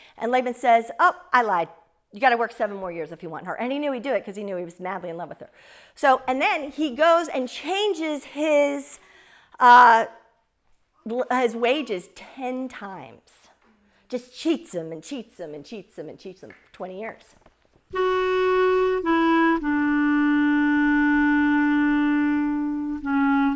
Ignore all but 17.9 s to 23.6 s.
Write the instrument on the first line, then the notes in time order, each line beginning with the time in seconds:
clarinet
17.93 F#4
19.02 E4
19.60 D4
23.01 C#4